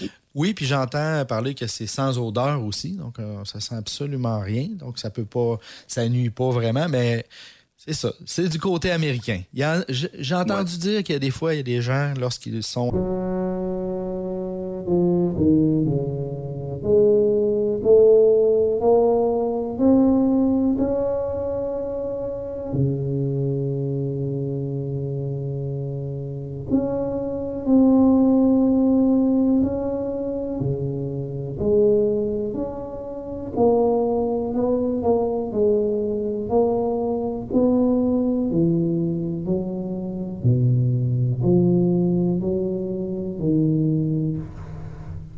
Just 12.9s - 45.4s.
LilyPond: \new Staff \with { instrumentName = "tuba" } { \time 4/4 \tempo 4 = 61 fis2 f8 dis8 cis4 | gis4 a4 ais4 c'4 | cis'2 cis2~ | cis2 cis'4 c'4~ |
c'4 cis'4 cis4 gis4 | cis'4 ais4 b8 ais8 gis4 | ais4 b4 e4 fis4 | b,4 f4 fis4 dis4 | }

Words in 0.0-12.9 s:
Oui, puis j'entends parler que c'est sans odeur aussi, donc euh, ça sent absolument rien, donc ça peut pas, ça nuit pas vraiment, mais c'est ça, c'est du côté américain. J'ai entendu dire qu'il y a des fois, il y a des gens, lorsqu'ils sont